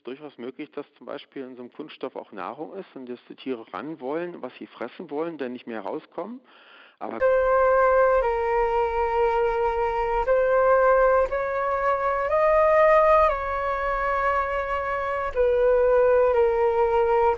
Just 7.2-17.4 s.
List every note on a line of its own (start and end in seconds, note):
7.20 8.21 C5
8.21 10.25 A#4
10.26 11.27 C5
11.30 12.29 C#5
12.29 13.28 D#5
13.28 15.32 C#5
15.34 16.33 B4
16.33 17.35 A#4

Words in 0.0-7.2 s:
durchaus möglich, dass zum Beispiel in so einem Kunststoff auch Nahrung ist und dass die Tiere ran wollen, was sie fressen wollen, dann nicht mehr rauskommen. Aber